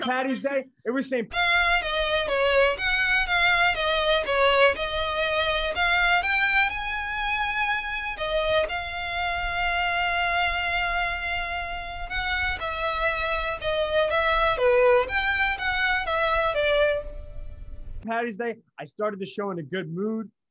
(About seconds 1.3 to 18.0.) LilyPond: \new Staff \with { instrumentName = "violin" } { \time 4/4 \tempo 4 = 122 f''4 dis''4 cis''4 fis''4 | f''4 dis''4 cis''4 dis''4~ | dis''4 f''4 g''4 gis''4~ | gis''2 dis''4 f''4~ |
f''1~ | f''2 fis''4 e''4~ | e''4 dis''4 e''4 b'4 | g''4 fis''4 e''4 d''4 | }